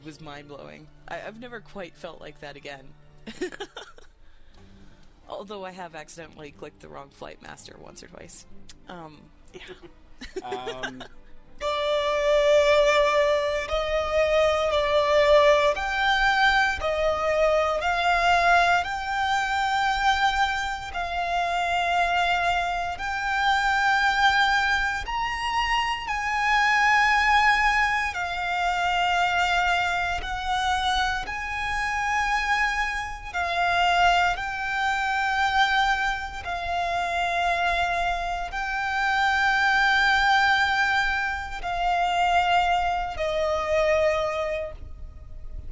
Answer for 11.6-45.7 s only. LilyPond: \new Staff \with { instrumentName = "violin" } { \time 4/4 \tempo 4 = 58 d''2 dis''4 d''4 | g''4 dis''4 f''4 g''4~ | g''4 f''2 g''4~ | g''4 ais''4 gis''2 |
f''2 fis''4 gis''4~ | gis''4 f''4 g''2 | f''2 g''2~ | g''4 f''4. dis''4. | }